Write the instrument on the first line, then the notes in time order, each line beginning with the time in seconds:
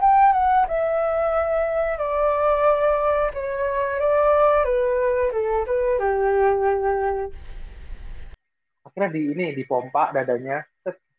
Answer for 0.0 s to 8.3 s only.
flute
0.00 G5
0.32 F#5
0.67 E5
1.97 D5
3.33 C#5
3.99 D5
4.64 B4
5.32 A4
5.66 B4
5.99 G4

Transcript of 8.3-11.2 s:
Akhirnya di ini dipompa dadanya set.